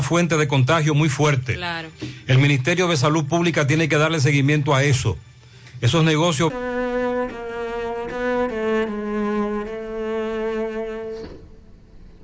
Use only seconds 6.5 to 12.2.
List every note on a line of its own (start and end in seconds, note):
6.50 7.29 B3
7.30 8.09 A#3
8.10 8.50 B3
8.50 8.87 A3
8.87 9.65 G#3
9.65 11.23 A3